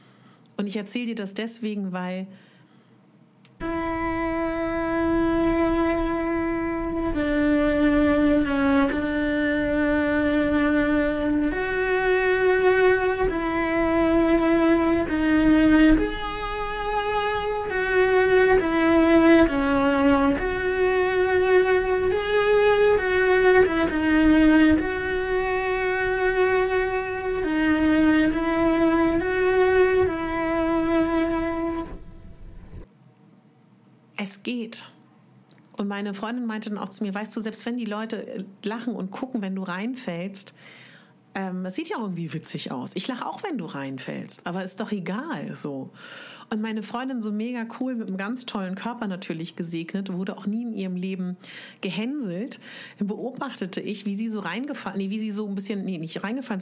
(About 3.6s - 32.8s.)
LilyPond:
\new Staff \with { instrumentName = "cello" } { \time 4/4 \tempo 4 = 68 e'1 | d'4. cis'8 d'2~ | d'4 fis'2 e'4~ | e'4 dis'4 gis'2 |
fis'4 e'4 cis'4 fis'4~ | fis'4 gis'4 fis'8. e'16 dis'4 | fis'2. dis'4 | e'4 fis'4 e'2 | }